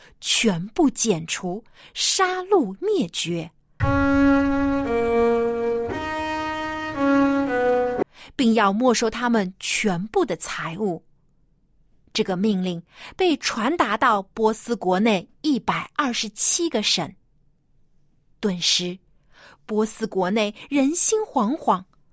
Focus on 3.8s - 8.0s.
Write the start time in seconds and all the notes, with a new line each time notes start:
3.80 C#4
4.85 A#3
5.91 D#4
6.94 C#4
7.47 B3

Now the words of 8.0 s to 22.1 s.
并要没收他们全部的财物。这个命令被传达到波斯国内一百二十七个省。顿时，波斯国内人心惶惶，